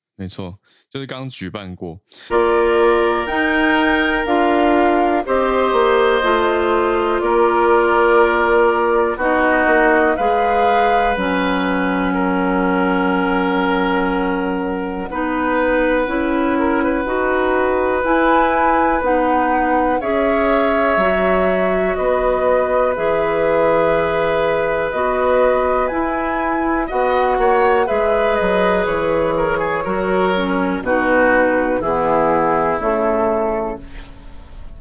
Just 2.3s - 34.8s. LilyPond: <<
  \new Staff \with { instrumentName = "flute" } { \time 4/4 \tempo 4 = 61 d''4 g''4 f''4 dis''4~ | dis''4 d''2 dis''4 | f''4 fis''2.~ | fis''1 |
gis''4 fis''4 e''2 | dis''4 e''2 dis''4 | gis''4 fis''4 e''8 dis''8 cis''4~ | cis''4 b'4 gis'4 a'4 | }
  \new Staff \with { instrumentName = "oboe" } { \time 4/4 ais'2. c''4~ | c''4 ais'2 fis'4 | b'2 ais'2~ | ais'4 b'4. ais'16 b'4~ b'16~ |
b'2 cis''2 | b'1~ | b'4 dis''8 cis''8 b'4. ais'16 gis'16 | ais'4 fis'4 e'2 | }
  \new Staff \with { instrumentName = "clarinet" } { \time 4/4 f'4 dis'4 f'4 g'4 | f'2. dis'4 | gis'4 cis'2.~ | cis'4 dis'4 e'4 fis'4 |
e'4 dis'4 gis'4 fis'4~ | fis'4 gis'2 fis'4 | e'4 fis'4 gis'2 | fis'8 cis'8 dis'4 b4 a4 | }
  \new Staff \with { instrumentName = "bassoon" } { \time 4/4 ais4 dis'4 d'4 c'8 ais8 | a4 ais2 b8 ais8 | gis4 fis2.~ | fis4 b4 cis'4 dis'4 |
e'4 b4 cis'4 fis4 | b4 e2 b4 | e'4 b8 ais8 gis8 fis8 e4 | fis4 b,4 e4 cis4 | }
>>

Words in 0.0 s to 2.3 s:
没错，就是刚举办过。